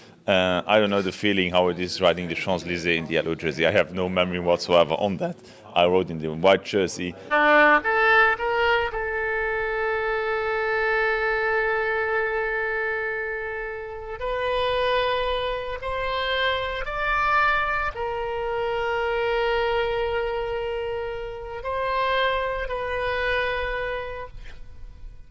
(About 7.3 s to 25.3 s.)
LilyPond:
\new Staff \with { instrumentName = "oboe" } { \time 4/4 \tempo 4 = 113 d'4 a'4 ais'4 a'4~ | a'1~ | a'1~ | a'4 b'2. |
c''2 d''2 | ais'1~ | ais'2. c''4~ | c''4 b'2. | }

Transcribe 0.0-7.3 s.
Uh, I don't know the feeling how it is riding the Champs Elysees in the yellow jersey. I have no memory whatsoever on that. I rode in the white jersey.